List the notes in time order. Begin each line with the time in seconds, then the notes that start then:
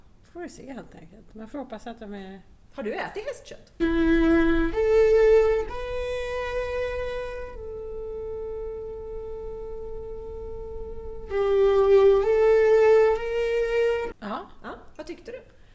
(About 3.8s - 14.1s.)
3.80 E4
4.72 A4
5.68 B4
7.55 A4
11.30 G4
12.23 A4
13.17 A#4